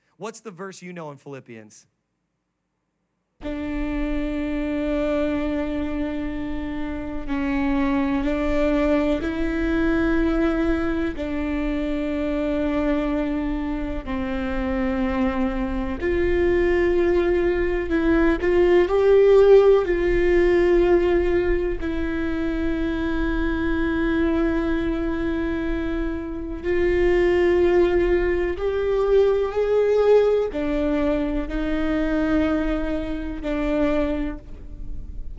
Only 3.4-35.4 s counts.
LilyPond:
\new Staff \with { instrumentName = "viola" } { \time 4/4 \tempo 4 = 62 d'1 | cis'4 d'4 e'2 | d'2. c'4~ | c'4 f'2 e'8 f'8 |
g'4 f'2 e'4~ | e'1 | f'2 g'4 gis'4 | d'4 dis'2 d'4 | }